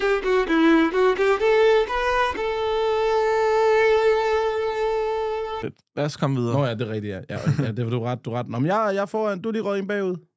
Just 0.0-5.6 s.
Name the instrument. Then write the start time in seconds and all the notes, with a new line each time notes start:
violin
0.00 G4
0.23 F#4
0.48 E4
0.92 F#4
1.17 G4
1.39 A4
1.87 B4
2.36 A4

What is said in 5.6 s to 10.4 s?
lidt? Lad os komme videre. Nå ja, det er rigtigt, ja. ja, ja det er du ret, du ret. Nå, men jeg, jeg får en, du er lige røget en bagud.